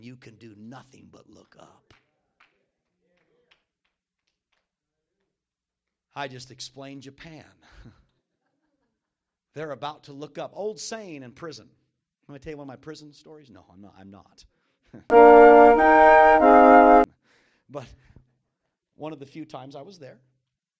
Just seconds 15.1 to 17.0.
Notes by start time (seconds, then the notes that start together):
15.10 A#3 D4 A#4 F5
15.75 D#4 G5
16.39 C4 G#4 F5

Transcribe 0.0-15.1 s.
you can do nothing but look up. I just explained Japan. They're about to look up. Old saying in prison. Let me tell you one of my prison stories. No, I'm not. I'm not.